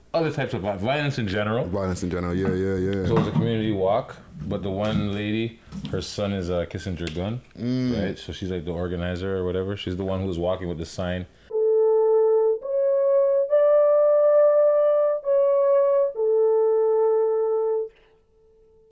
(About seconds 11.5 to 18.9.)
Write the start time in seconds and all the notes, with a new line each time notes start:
11.50 A4
12.61 C#5
13.49 D5
15.23 C#5
16.14 A4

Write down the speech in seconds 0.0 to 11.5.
other types of violence in general. Violence in general. Yeah, yeah, yeah. So it was a community walk, but the one lady, her son is a Kissinger gun, Mm. right? So she's like the organizer or whatever. She's the one who was walking with the sign